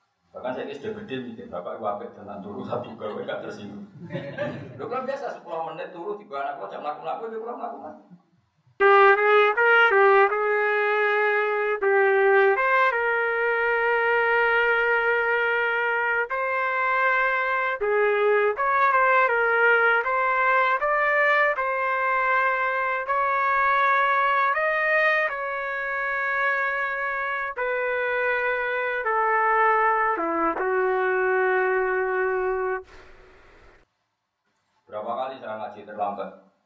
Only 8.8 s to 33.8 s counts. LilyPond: \new Staff \with { instrumentName = "trumpet" } { \time 4/4 \tempo 4 = 80 g'8 gis'8 ais'8 g'8 gis'2 | g'4 c''8 ais'2~ ais'8~ | ais'2 c''2 | gis'4 cis''8 c''8 ais'4 c''4 |
d''4 c''2 cis''4~ | cis''4 dis''4 cis''2~ | cis''4 b'2 a'4~ | a'8 e'8 fis'2. | }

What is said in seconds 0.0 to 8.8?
Bahkan saya sudah gede mikir bapak wabek dengan turu satu gawe gak tersinggung. Lu kan biasa 10 menit turu tiga anak gua jam laku laku dia pulang laku